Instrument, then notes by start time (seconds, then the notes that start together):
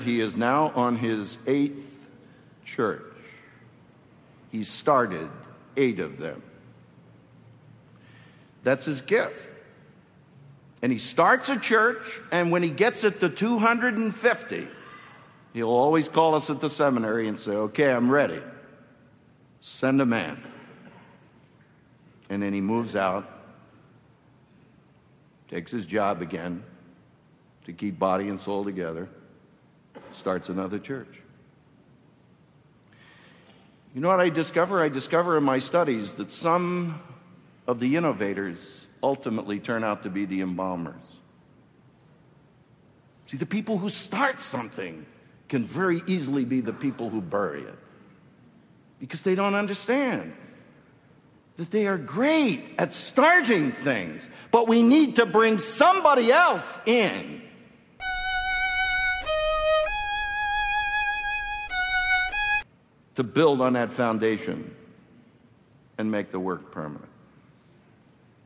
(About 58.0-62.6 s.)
violin
58.00 F#5
59.25 D#5
59.85 G#5
61.69 F#5
62.31 G#5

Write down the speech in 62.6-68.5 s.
to build on that foundation and make the work permanent.